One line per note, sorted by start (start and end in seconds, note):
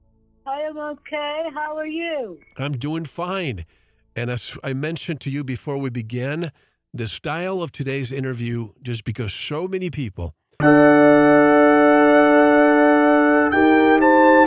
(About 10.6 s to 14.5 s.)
10.60 13.50 D4
10.60 13.53 A4
10.60 13.52 D5
10.60 13.51 F#5
13.51 14.46 D#4
13.51 14.46 G4
13.51 14.00 A#4
13.51 13.99 G5
14.00 14.46 C5
14.00 14.46 A5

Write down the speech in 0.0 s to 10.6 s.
I am okay. How are you? I'm doing fine. And as I mentioned to you before we began, the style of today's interview, just because so many people